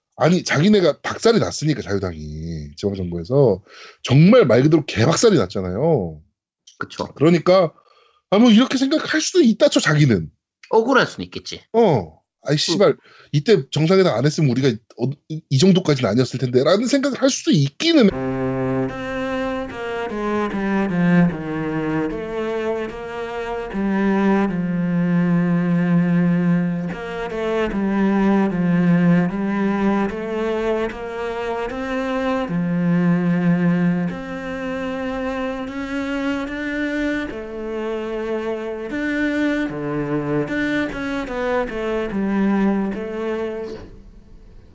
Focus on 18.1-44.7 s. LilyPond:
\new Staff \with { instrumentName = "cello" } { \time 4/4 \tempo 4 = 75 c4 c'4 ais8 gis8 g8 f8 | dis4 a4 ais4 g4 | f2. ais8 a8 | g4 f4 g4 a4 |
ais4 c'4 f2 | c'2 cis'4 d'4 | a2 d'4 d4 | d'8 cis'8 b8 a8 g4 a4 | }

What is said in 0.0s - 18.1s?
아니 자기네가 박살이 났으니까 자유당이 지방정부에서 정말 말 그대로 개박살이 났잖아요. 그쵸. 그러니까 아뭐 이렇게 생각할 수도 있다 쳐 자기는. 억울할 수는 있겠지. 어. 아이 씨발 이때 정상회담 안 했으면 우리가 어, 이- 이 정도까지는 아니었을 텐데라는 생각을 할 수도 있기는